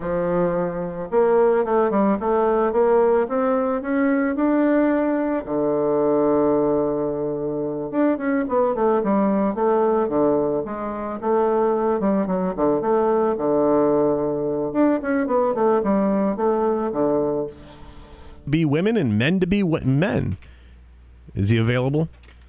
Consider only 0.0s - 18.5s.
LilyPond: \new Staff \with { instrumentName = "bassoon" } { \time 4/4 \tempo 4 = 110 f2 ais4 a8 g8 | a4 ais4 c'4 cis'4 | d'2 d2~ | d2~ d8 d'8 cis'8 b8 |
a8 g4 a4 d4 gis8~ | gis8 a4. g8 fis8 d8 a8~ | a8 d2~ d8 d'8 cis'8 | b8 a8 g4 a4 d4 | }